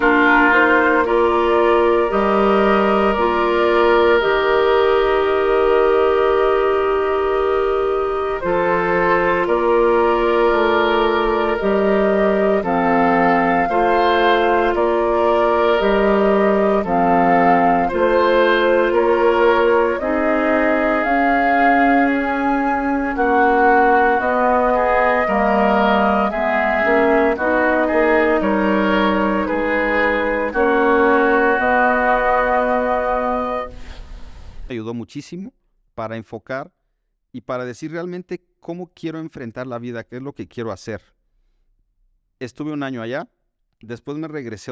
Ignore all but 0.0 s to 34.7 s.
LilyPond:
<<
  \new Staff \with { instrumentName = "flute" } { \time 4/4 \tempo 4 = 57 ais'8 c''8 d''4 dis''4 d''4 | dis''1 | c''4 d''2 dis''4 | f''2 d''4 dis''4 |
f''4 c''4 cis''4 dis''4 | f''4 gis''4 fis''4 dis''4~ | dis''4 e''4 dis''4 cis''4 | b'4 cis''4 dis''2 | }
  \new Staff \with { instrumentName = "oboe" } { \time 4/4 f'4 ais'2.~ | ais'1 | a'4 ais'2. | a'4 c''4 ais'2 |
a'4 c''4 ais'4 gis'4~ | gis'2 fis'4. gis'8 | ais'4 gis'4 fis'8 gis'8 ais'4 | gis'4 fis'2. | }
  \new Staff \with { instrumentName = "clarinet" } { \time 4/4 d'8 dis'8 f'4 g'4 f'4 | g'1 | f'2. g'4 | c'4 f'2 g'4 |
c'4 f'2 dis'4 | cis'2. b4 | ais4 b8 cis'8 dis'2~ | dis'4 cis'4 b2 | }
  \new Staff \with { instrumentName = "bassoon" } { \time 4/4 ais2 g4 ais4 | dis1 | f4 ais4 a4 g4 | f4 a4 ais4 g4 |
f4 a4 ais4 c'4 | cis'2 ais4 b4 | g4 gis8 ais8 b8 ais8 g4 | gis4 ais4 b2 | }
>>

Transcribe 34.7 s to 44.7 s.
ayudó muchísimo para enfocar y para decir realmente cómo quiero enfrentar la vida, qué es lo que quiero hacer. Estuve un año allá, después me regresé